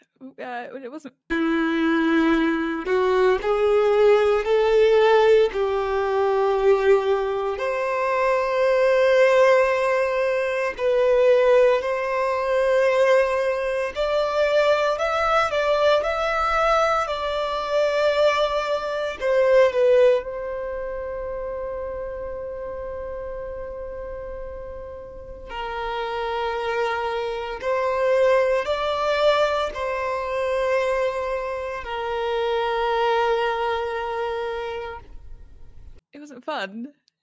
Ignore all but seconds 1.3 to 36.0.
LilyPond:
\new Staff \with { instrumentName = "violin" } { \time 4/4 \tempo 4 = 57 e'4. fis'8 gis'4 a'4 | g'2 c''2~ | c''4 b'4 c''2 | d''4 e''8 d''8 e''4 d''4~ |
d''4 c''8 b'8 c''2~ | c''2. ais'4~ | ais'4 c''4 d''4 c''4~ | c''4 ais'2. | }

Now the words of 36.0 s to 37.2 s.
It wasn't fun.